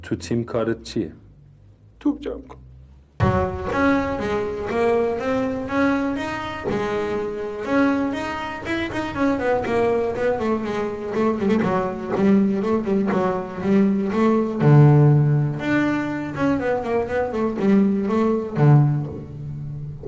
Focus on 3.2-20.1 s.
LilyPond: \new Staff \with { instrumentName = "double bass" } { \time 4/4 \tempo 4 = 121 fis4 cis'4 gis4 ais4 | c'4 cis'4 dis'4 gis4~ | gis4 cis'4 dis'4 e'8 dis'8 | cis'8 b8 ais4 b8 a8 gis4 |
a8 g16 a16 fis4 g4 a8 g8 | fis4 g4 a4 d4~ | d4 d'4. cis'8 b8 ais8 | b8 a8 g4 a4 d4 | }